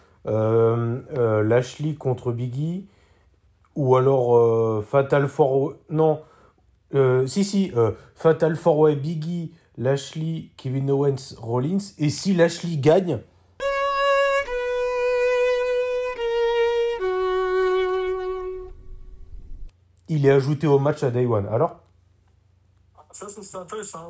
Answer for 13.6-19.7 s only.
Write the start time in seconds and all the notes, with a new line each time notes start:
13.60 C#5
14.46 B4
16.15 A#4
16.98 F#4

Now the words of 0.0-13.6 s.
euh, euh, Lashley contre Biggie ou alors Fatal Four non si si Fatal Four Way Biggie Lashley Kevin Owens Rollins et si Lashley gagne